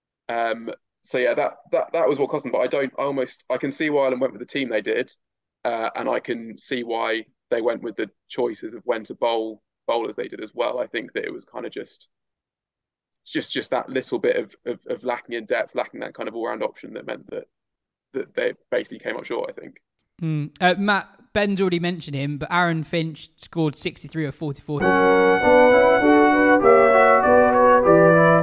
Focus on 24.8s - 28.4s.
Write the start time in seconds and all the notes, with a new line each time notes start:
24.80 F#3 C#4 A#4 F#5
25.40 B3 D4 B4
25.71 C#4 E4
25.99 D4 F#4 A4
26.33 B4
26.59 A#3 G4 C#5 E5
26.92 F#4
27.22 B3 B4 D5
27.53 C#5
27.82 E3 G4 D5
28.13 E4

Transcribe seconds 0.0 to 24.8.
Um, so yeah, that that that was what cost them. But I don't I almost I can see why Ireland went with the team they did, uh, and I can see why they went with the choices of when to bowl bowl as they did as well. I think that it was kind of just just just that little bit of, of, of lacking in depth, lacking that kind of all round option that meant that that they basically came up short. I think. Mm. Uh, Matt Ben's already mentioned him, but Aaron Finch scored 63 or 44.